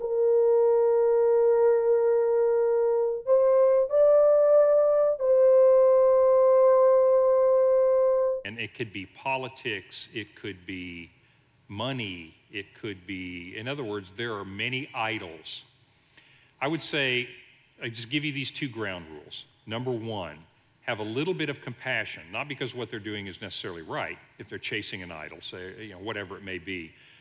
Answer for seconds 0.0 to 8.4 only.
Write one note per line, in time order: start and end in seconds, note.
0.00 3.25 A#4
3.25 3.90 C5
3.90 5.19 D5
5.19 8.45 C5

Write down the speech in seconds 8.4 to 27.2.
And it could be politics, it could be money, it could be, in other words, there are many idols. I would say, I just give you these two ground rules. Number one, have a little bit of compassion, not because what they're doing is necessarily right, if they're chasing an idol, say, you know, whatever it may be.